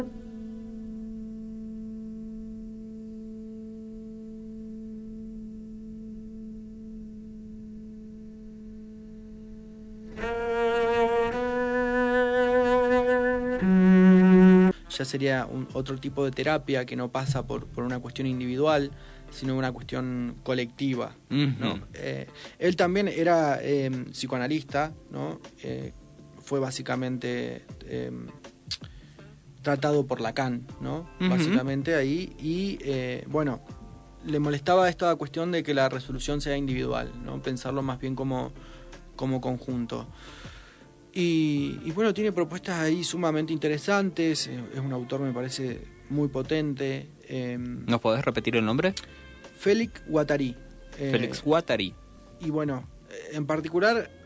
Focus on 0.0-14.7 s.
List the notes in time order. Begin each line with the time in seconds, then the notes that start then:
0.00 A3
10.21 A#3
11.33 B3
13.61 F#3